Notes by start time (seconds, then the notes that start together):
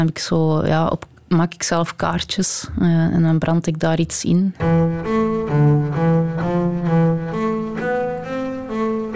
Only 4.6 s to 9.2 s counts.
4.60 E3
5.04 A3
5.48 D3
5.95 E3
6.41 F3
6.87 E3
7.31 A3
7.80 B3
8.24 C4
8.69 A3